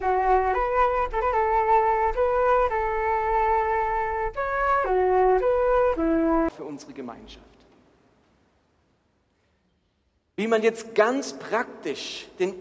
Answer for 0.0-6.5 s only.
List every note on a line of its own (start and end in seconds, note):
0.00 0.54 F#4
0.54 1.08 B4
1.12 1.21 A4
1.21 1.32 B4
1.32 2.13 A4
2.15 2.69 B4
2.69 4.31 A4
4.35 4.84 C#5
4.84 5.38 F#4
5.40 5.94 B4
5.96 6.49 E4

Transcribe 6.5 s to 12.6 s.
für unsere Gemeinschaft. Wie man jetzt ganz praktisch den